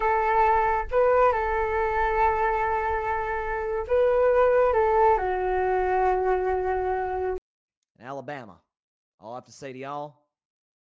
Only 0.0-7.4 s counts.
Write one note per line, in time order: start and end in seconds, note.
0.00 0.85 A4
0.91 1.32 B4
1.32 3.86 A4
3.87 4.73 B4
4.73 5.17 A4
5.17 7.38 F#4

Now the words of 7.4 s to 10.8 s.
In Alabama, all I have to say to y'all,